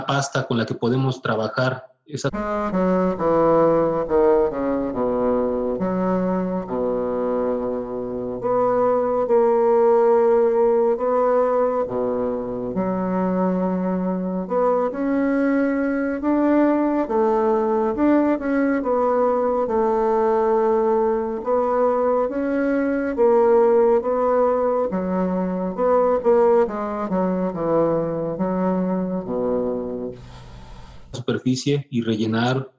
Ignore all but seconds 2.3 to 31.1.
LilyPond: \new Staff \with { instrumentName = "bassoon" } { \time 4/4 \tempo 4 = 69 gis8 fis8 e4 dis8 cis8 b,4 | fis4 b,2 b4 | ais2 b4 b,4 | fis2 b8 cis'4. |
d'4 a4 d'8 cis'8 b4 | a2 b4 cis'4 | ais4 b4 fis4 b8 ais8 | gis8 fis8 e4 fis4 b,4 | }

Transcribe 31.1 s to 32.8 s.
superficie y rellenar